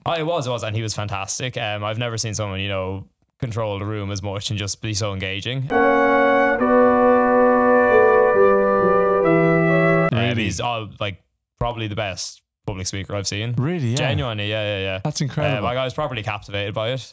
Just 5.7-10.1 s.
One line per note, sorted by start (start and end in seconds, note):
5.70 6.58 A#3
5.70 6.58 C#4
5.70 6.58 C#5
5.70 6.59 F#5
6.58 7.90 B3
6.58 8.35 F#4
6.58 9.67 B4
6.58 9.24 D5
7.90 8.34 A3
8.34 8.78 G3
8.34 10.09 G4
8.81 9.22 F#3
9.22 10.09 E3
9.22 10.09 E5
9.67 10.09 C#5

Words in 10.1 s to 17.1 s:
Um, Really? he's uh, like probably the best public speaker I've seen. Really? Yeah. Genuinely, yeah, yeah, yeah. That's Um, incredible. like I was properly captivated by it.